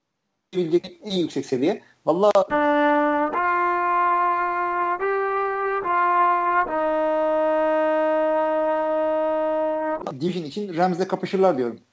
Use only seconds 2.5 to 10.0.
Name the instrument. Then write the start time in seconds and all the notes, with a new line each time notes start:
trombone
2.50 D4
3.33 F4
4.99 G4
5.83 F4
6.67 D#4